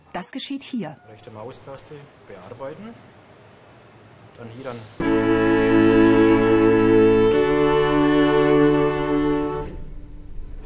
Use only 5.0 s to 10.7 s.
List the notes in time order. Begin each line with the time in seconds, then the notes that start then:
5.00 A2 C#4 E4 A4
7.30 D3 D4 F#4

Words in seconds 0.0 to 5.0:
Das geschieht hier. Rechte Maustaste bearbeiten. Dann hier dann